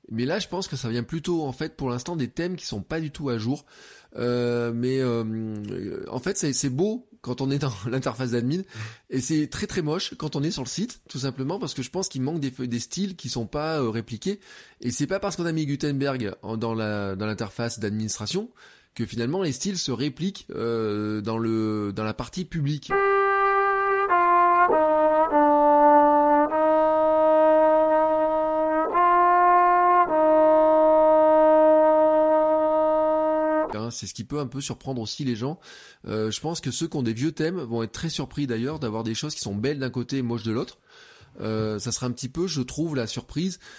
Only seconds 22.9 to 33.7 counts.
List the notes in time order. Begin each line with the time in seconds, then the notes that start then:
22.90 G4
24.09 F4
24.71 D#4
25.29 D4
26.49 D#4
28.92 F4
30.08 D#4